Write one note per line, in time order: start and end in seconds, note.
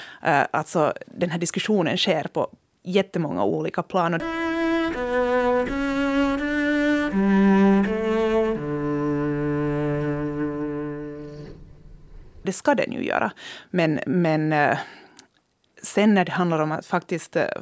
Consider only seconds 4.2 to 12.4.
4.20 4.92 E4
4.94 5.66 B3
5.69 6.39 C#4
6.39 7.11 D4
7.11 7.83 G3
7.85 8.55 A3
8.55 11.44 D3